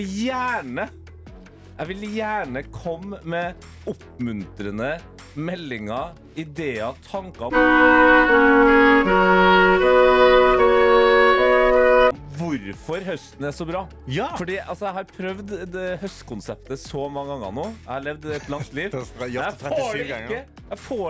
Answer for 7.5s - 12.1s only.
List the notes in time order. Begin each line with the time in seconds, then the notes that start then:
7.51 B3 D#4 F#4 B4
8.25 A#3 C#4 C#5
8.66 G#4
9.04 F#3 F#4 A#4
9.79 B3 B4 D#5
10.57 A#3 C#5
11.35 B3 D#5
11.74 B4